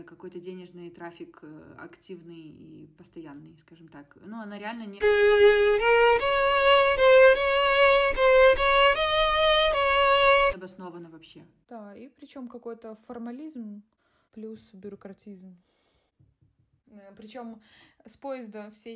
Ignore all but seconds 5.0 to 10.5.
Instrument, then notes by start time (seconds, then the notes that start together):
violin
5.01 G#4
5.79 A#4
6.19 C#5
6.97 C5
7.34 C#5
8.16 C5
8.56 C#5
8.95 D#5
9.73 C#5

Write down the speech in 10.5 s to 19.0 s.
обоснована вообще. Да, и причем какой-то формализм плюс бюрократизм. Э, Причем с поезда все